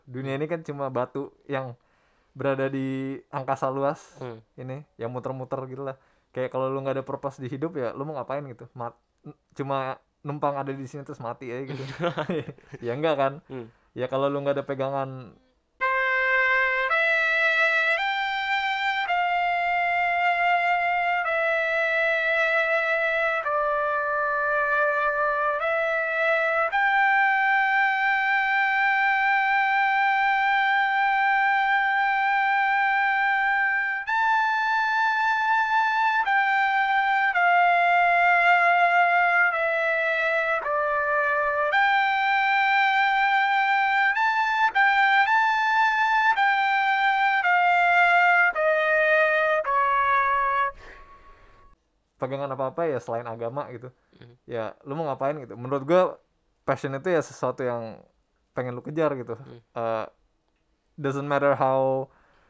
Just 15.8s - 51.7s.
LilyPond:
\new Staff \with { instrumentName = "trumpet" } { \time 4/4 \tempo 4 = 55 c''4 e''4 g''4 f''4~ | f''4 e''2 d''4~ | d''4 e''4 g''2~ | g''1~ |
g''8. a''2 g''4 f''16~ | f''4.~ f''16 e''4 d''4 g''16~ | g''2 a''8 g''8 a''4 | g''4 f''4 dis''4 cis''4 | }